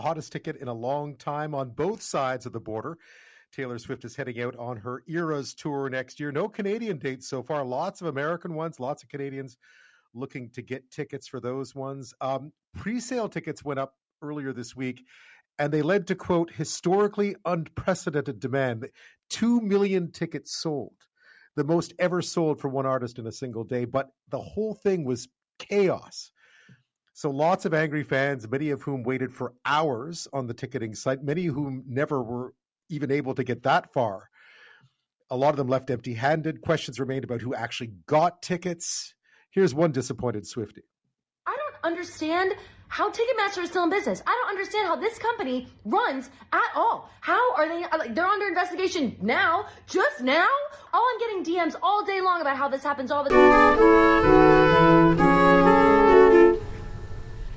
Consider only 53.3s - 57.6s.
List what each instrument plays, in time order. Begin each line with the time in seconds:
53.30 tuba B3, saxophone D4, viola F#4, oboe D5
53.51 viola G#4
53.75 tuba A3, saxophone E4, viola A4, oboe C#5
54.22 tuba D#3, saxophone F#4, oboe B4
54.68 tuba E3, saxophone E4
55.14 tuba F3, saxophone C#4, viola G#4, oboe C#5
55.63 tuba F#3, oboe A4
55.86 tuba G#3
56.08 tuba A3, viola F#4
56.31 viola F4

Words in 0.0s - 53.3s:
hottest ticket in a long time on both sides of the border. Taylor Swift is heading out on her Eras tour next year. No Canadian dates so far, lots of American ones, lots of Canadians looking to get tickets for those ones. Um, Pre sale tickets went up earlier this week and they led to, quote, historically unprecedented demand. Two million tickets sold the most ever sold for one artist in a single day, but the whole thing was chaos. So lots of angry fans, many of whom waited for hours on the ticketing site, many of whom never were even able to get that far. A lot of them left empty handed. Questions remained about who actually got tickets. Here's one disappointed Swiftie. I don't understand how Ticketmaster is still in business. I don't understand how this company runs at all. How are they? Uh, like, they're under investigation now, just now. All I'm getting DMs all day long about how this happens all the